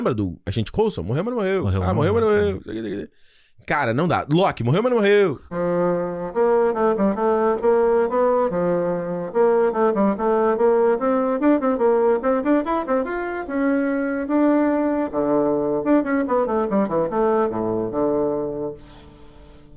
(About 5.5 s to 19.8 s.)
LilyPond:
\new Staff \with { instrumentName = "bassoon" } { \time 4/4 \tempo 4 = 145 f2 ais4 a8 g8 | a4 ais4~ ais16 b4 f8.~ | f4~ f16 ais4 a8 g8 a8.~ | a16 ais4 c'4 d'8 c'8 ais8.~ |
ais16 c'8 d'8 e'8 c'8 f'4 cis'8.~ | cis'4~ cis'16 d'2 d8.~ | d4 d'8 cis'8 b8 a8 g8 e8 | a4 a,4 d2 | }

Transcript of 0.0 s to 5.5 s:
Lembra do Agente Coulson? Morreu, mas não morreu. Morreu, ah, morreu, mas não morreu. Aqui. Cara, não dá. Loki, morreu, mas não morreu.